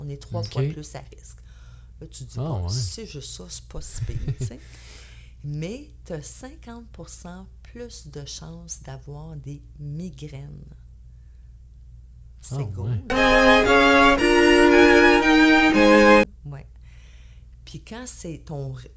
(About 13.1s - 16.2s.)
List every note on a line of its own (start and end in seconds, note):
13.10 13.62 C4
13.10 14.16 G#4
13.10 13.66 D#5
13.16 13.64 G#5
13.64 14.18 C#4
13.64 14.17 C#5
13.64 14.16 F5
14.17 15.20 D4
14.17 15.22 F4
14.17 15.72 A#4
14.17 14.69 A#5
14.71 15.21 G#5
15.20 15.72 D#4
15.20 16.23 D#4
15.20 15.73 G5
15.73 16.23 G#3
15.73 16.23 C5
15.73 16.23 G#5